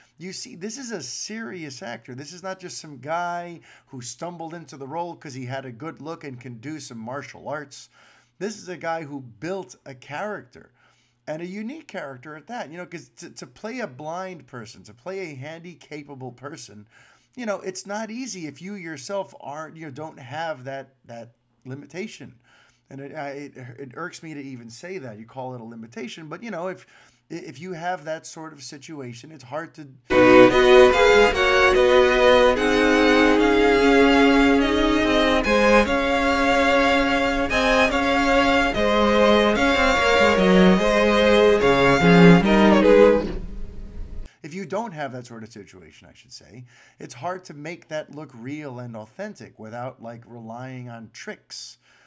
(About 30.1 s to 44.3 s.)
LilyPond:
<<
  \new Staff \with { instrumentName = "violin" } { \time 4/4 \tempo 4 = 146 b'4 dis''4 f''4 fis''4 | dis''2 fis''2 | f''2. dis''4~ | dis''4 gis''4 f''2~ |
f''2 gis''4 f''4~ | f''4 dis''2 f''4~ | f''4 dis''2. | f''2 dis''8. cis''16 b'4 | }
  \new Staff \with { instrumentName = "violin" } { \time 4/4 fis'4 b'2 cis''4 | b'2 gis'2~ | gis'1~ | gis'4 c''4 cis''2~ |
cis''2 dis''4 cis''4~ | cis''4 c''2 cis''4~ | cis''2 c''2 | cis''4 gis'4 ais'4 gis'4 | }
  \new Staff \with { instrumentName = "viola" } { \time 4/4 dis'4 fis'4 gis'4 fis'4~ | fis'2 dis'2~ | dis'4 cis'2 dis'4~ | dis'4 gis'2.~ |
gis'1~ | gis'1 | ais'2 gis'2~ | gis'4 cis'4 dis'2 | }
  \new Staff \with { instrumentName = "cello" } { \time 4/4 b,4 b4 ais8 gis8 ais4 | b2 c'2 | cis'1 | c'4 gis4 cis'2~ |
cis'2 c'4 cis'4~ | cis'4 gis2 cis'8 c'8 | ais8 gis8 fis4 gis2 | cis4 f4 g4 gis4 | }
>>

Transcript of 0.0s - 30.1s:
you see this is a serious actor. This is not just some guy who stumbled into the role because he had a good look and can do some martial arts. This is a guy who built a character and a unique character at that. You know, because to, to play a blind person, to play a handy capable person, you know, it's not easy if you yourself aren't, you know, don't have that that limitation and it, it, it irks me to even say that. You call it a limitation but you know if if you have that sort of situation it's hard to